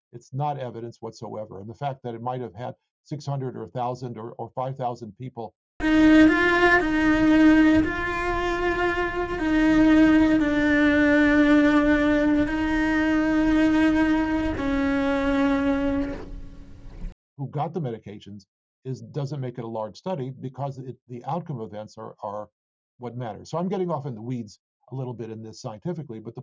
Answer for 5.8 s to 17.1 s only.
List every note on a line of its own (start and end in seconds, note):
5.80 6.28 D#4
6.28 6.79 F4
6.80 7.83 D#4
7.83 9.38 F4
9.38 10.39 D#4
10.39 12.46 D4
12.46 14.53 D#4
14.57 16.12 C#4